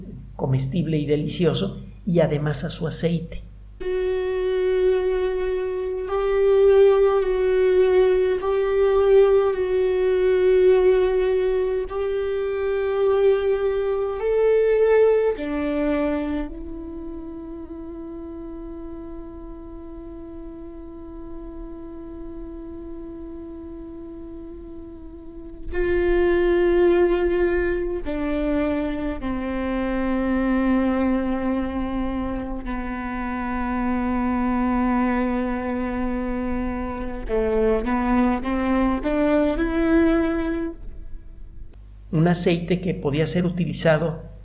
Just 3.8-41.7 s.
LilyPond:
\new Staff \with { instrumentName = "viola" } { \time 4/4 \tempo 4 = 52 fis'2 g'4 fis'4 | g'4 fis'2 g'4~ | g'4 a'4 d'4 e'4~ | e'1~ |
e'2. f'4~ | f'4 d'4 c'2~ | c'4 b2.~ | b4 a8 b8 c'8 d'8 e'4 | }